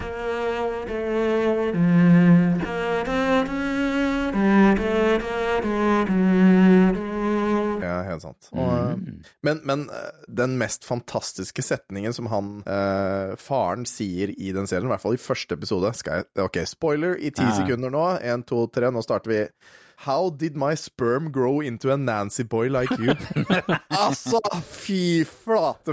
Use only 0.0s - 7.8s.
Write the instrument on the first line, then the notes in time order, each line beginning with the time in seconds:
cello
0.00 A#3
0.87 A3
1.73 F3
2.64 A#3
3.06 C4
3.46 C#4
4.33 G3
4.77 A3
5.20 A#3
5.62 G#3
6.08 F#3
6.94 G#3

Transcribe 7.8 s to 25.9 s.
er helt sant. Og, men, men eh, den mest fantastiske setningen som han eh, faren sier i den serien, i hvert fall i første episode skal jeg, Ok, spoiler i ti Ja. sekunder nå. Én, to, tre. Nå starter vi. How did my sperm grow into a Nancy boy like you? altså, fy flate,